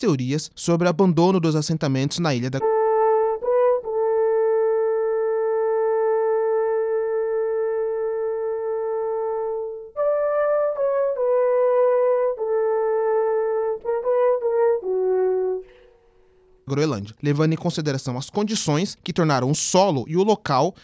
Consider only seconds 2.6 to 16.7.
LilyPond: \new Staff \with { instrumentName = "horn" } { \time 4/4 \tempo 4 = 147 a'2 b'4 a'4~ | a'1~ | a'1~ | a'1~ |
a'2 d''2 | cis''4 b'2. | a'2.~ a'8 ais'8 | b'4 ais'4 fis'2 | }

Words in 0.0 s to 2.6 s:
teorias sobre o abandono dos assentamentos na ilha da